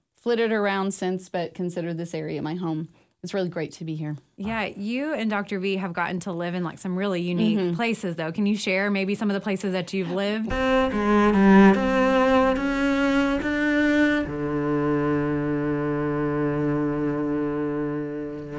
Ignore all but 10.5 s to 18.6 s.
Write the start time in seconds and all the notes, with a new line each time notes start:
10.50 C4
10.92 G#3
11.34 G3
11.74 C4
12.56 C#4
13.42 D4
14.27 D3